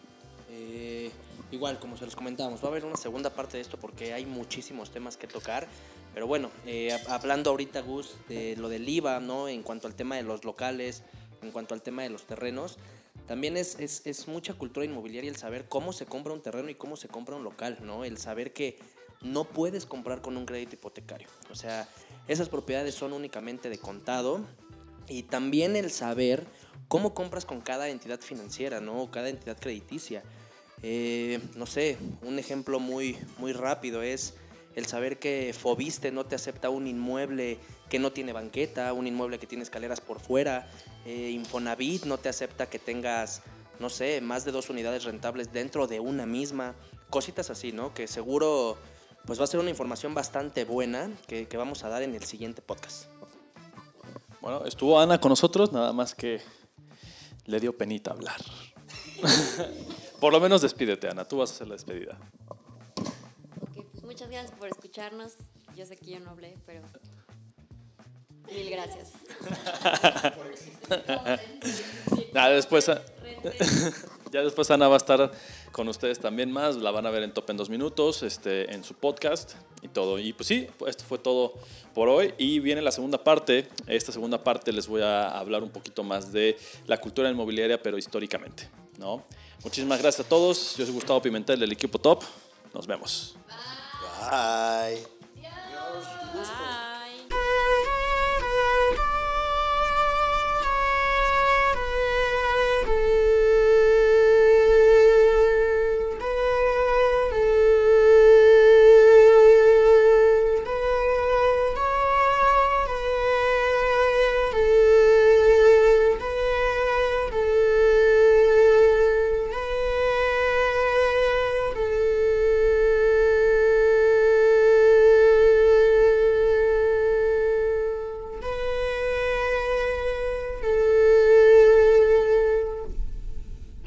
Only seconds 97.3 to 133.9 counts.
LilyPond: \new Staff \with { instrumentName = "viola" } { \time 4/4 \tempo 4 = 54 b'8 cis''8 b'8 d''4. cis''4 | b'4 a'2. | b'4 a'2. | b'4 cis''4 b'4. a'8~ |
a'4 b'4 a'2 | b'2 a'2~ | a'1 | b'2 a'2 | }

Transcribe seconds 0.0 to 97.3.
Eh, igual, como se los comentábamos, va a haber una segunda parte de esto porque hay muchísimos temas que tocar. Pero bueno, eh, hablando ahorita, Gus, de lo del IVA, ¿no? En cuanto al tema de los locales, en cuanto al tema de los terrenos, también es, es, mucha cultura inmobiliaria el saber cómo se compra un terreno y cómo se compra un local, ¿no? El saber que no puedes comprar con un crédito hipotecario. O sea, esas propiedades son únicamente de contado. Y también el saber cómo compras con cada entidad financiera, ¿no? Cada entidad crediticia. Eh, no sé, un ejemplo muy, muy rápido es el saber que Fobiste no te acepta un inmueble que no tiene banqueta, un inmueble que tiene escaleras por fuera, eh, Infonavit no te acepta que tengas, no sé, más de dos unidades rentables dentro de una misma, cositas así, ¿no? Que seguro pues va a ser una información bastante buena que, que vamos a dar en el siguiente podcast. Bueno, estuvo Ana con nosotros, nada más que le dio penita hablar. por lo menos despídete, Ana, tú vas a hacer la despedida muchas gracias por escucharnos. Yo sé que yo no hablé, pero mil gracias. ya, después, ya después Ana va a estar con ustedes también más. La van a ver en Top en dos minutos, este, en su podcast y todo. Y pues sí, esto fue todo por hoy. Y viene la segunda parte. Esta segunda parte les voy a hablar un poquito más de la cultura inmobiliaria, pero históricamente. ¿no? Muchísimas gracias a todos. Yo soy Gustavo Pimentel del equipo Top. Nos vemos. Bye.